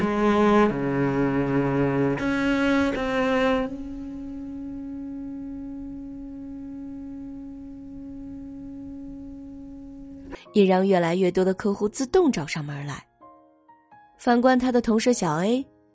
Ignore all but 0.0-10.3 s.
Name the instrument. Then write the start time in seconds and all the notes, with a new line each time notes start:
cello
0.00 G#3
0.70 C#3
2.19 C#4
2.95 C4
3.66 C#4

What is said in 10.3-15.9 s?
也让越来越多的客户自动找上门来。反观他的同事小 A，